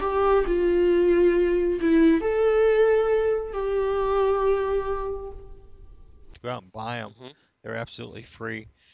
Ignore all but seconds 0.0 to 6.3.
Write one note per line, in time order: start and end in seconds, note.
0.00 0.44 G4
0.46 1.79 F4
1.81 2.21 E4
2.21 3.53 A4
3.53 5.30 G4